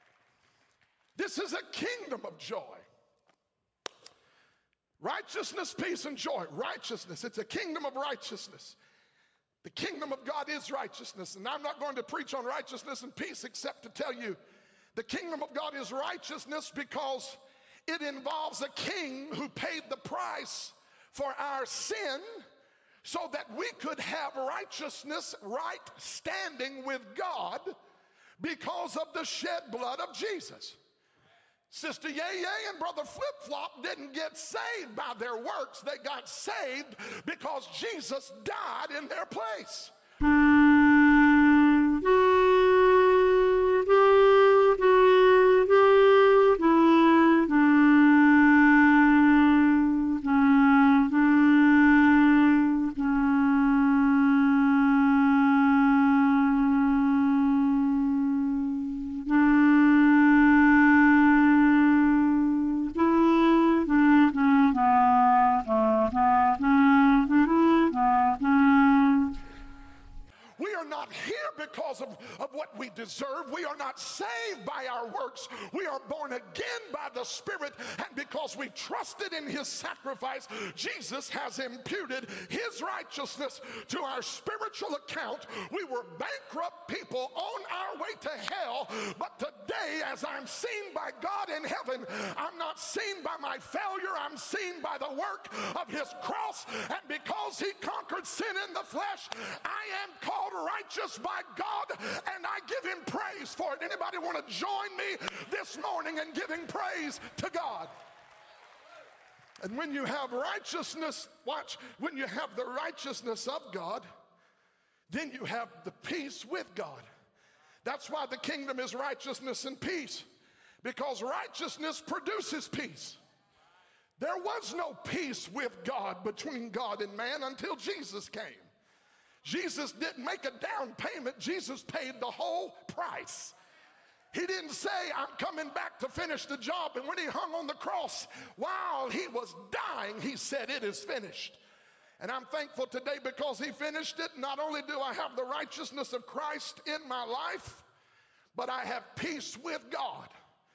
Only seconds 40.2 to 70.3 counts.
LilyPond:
\new Staff \with { instrumentName = "clarinet" } { \time 4/4 \tempo 4 = 66 d'2 fis'2 | g'4 fis'4 g'4 e'4 | d'2. cis'4 | d'2 cis'2~ |
cis'1~ | cis'4 d'2.~ | d'4 e'4 d'8 cis'8 b4 | a8 b8 cis'8. d'16 e'8 b8 cis'4 | }